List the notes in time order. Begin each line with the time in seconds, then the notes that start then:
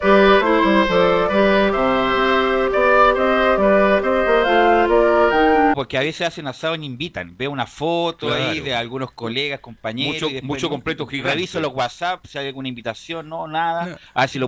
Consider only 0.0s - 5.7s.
0.00 G3 G4 B4 D5
0.39 A3 E4 C5
0.64 G3
0.87 F3 A4 D5
1.28 G3 G4 B4
1.71 C3 C5 E5
2.14 C4
2.72 B3 D5
3.14 C4 C5 D#5
3.57 G3 B4 D5
4.02 C4 C5 D#5
4.26 A#3
4.44 A3 F4 F5
4.88 A#3 A#4 D5
5.30 D#3 D#4 G5
5.54 D4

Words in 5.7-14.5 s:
porque a veces hacen asado y invitan. Veo una foto ahí de algunos colegas, compañeros. Mucho, mucho completo gigante. Reviso los WhatsApp, si hay alguna invitación, no, nada. A ver si lo